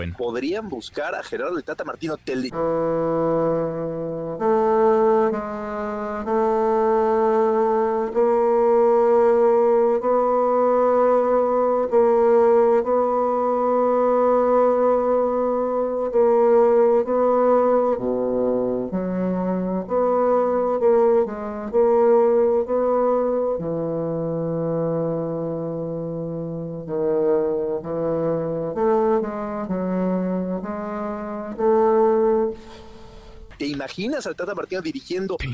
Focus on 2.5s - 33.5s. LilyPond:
\new Staff \with { instrumentName = "bassoon" } { \time 4/4 \tempo 4 = 64 e2 a4 gis4 | a2 ais2 | b2 ais4 b4~ | b2~ b8 ais4 b8~ |
b8 b,4 fis4 b4 ais8 | gis8 ais4 b4 e4.~ | e2 dis4 e4 | a8 gis8 fis4 gis4 a4 | }